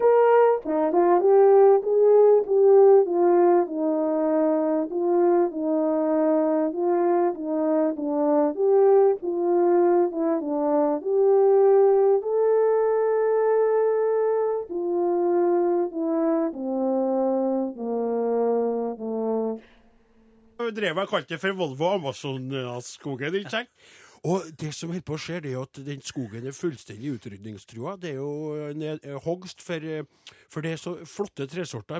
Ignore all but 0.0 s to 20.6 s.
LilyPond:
\new Staff \with { instrumentName = "horn" } { \time 4/4 \tempo 4 = 98 ais'4 dis'8 f'8 g'4 gis'4 | g'4 f'4 dis'2 | f'4 dis'2 f'4 | dis'4 d'4 g'4 f'4~ |
f'8 e'8 d'4 g'2 | a'1 | f'2 e'4 c'4~ | c'4 ais2 a4 | }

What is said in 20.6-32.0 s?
drev jeg og kalte det for Volvo Amazonasskogen, ikke sant? Og det som holder på å skje, det er jo at den skogen er fullstendig utrydningstrua. Det er jo ned, eh, hogst for, eh, for det er så flotte tresorter.